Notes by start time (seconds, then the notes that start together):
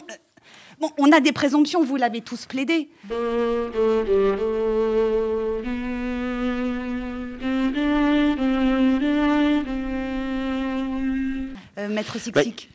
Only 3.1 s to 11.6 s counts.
3.10 A#3
3.74 A3
4.06 G3
4.37 A3
5.64 B3
7.41 C4
7.74 D4
8.37 C4
9.00 D4
9.65 C4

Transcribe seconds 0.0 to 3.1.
Euh, bon, on a des présomptions, vous l'avez tous plaidé,